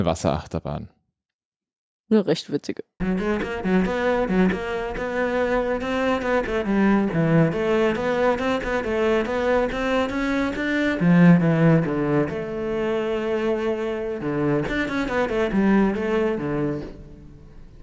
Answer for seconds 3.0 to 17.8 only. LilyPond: \new Staff \with { instrumentName = "cello" } { \time 4/4 \tempo 4 = 139 fis8 gis8 ais8 fis8 b4 fis8 ais8~ | ais8 b2 c'4 b8 | a8 g4 e4 a4 b8~ | b8 c'8 b8 a4 b4 c'8~ |
c'8 cis'4 d'4 f4 e8~ | e8 d4 a2~ a8~ | a2 d4 d'8 cis'8 | b8 a8 g4 a4 d4 | }